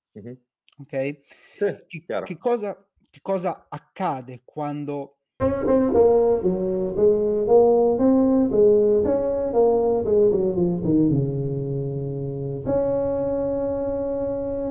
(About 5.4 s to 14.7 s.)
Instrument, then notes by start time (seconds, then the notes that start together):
tuba
5.40 C#4
5.66 C4
5.94 A#3
6.43 F#3
6.96 G#3
7.47 A#3
7.98 C4
8.51 G#3
9.05 C#4
9.53 A#3
10.05 G#3
10.31 F#3
10.56 F3
10.84 D#3
11.09 C#3
12.65 C#4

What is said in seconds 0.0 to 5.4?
Mm-hmm. Ok? Sì, che, che, cosa, che cosa accade quando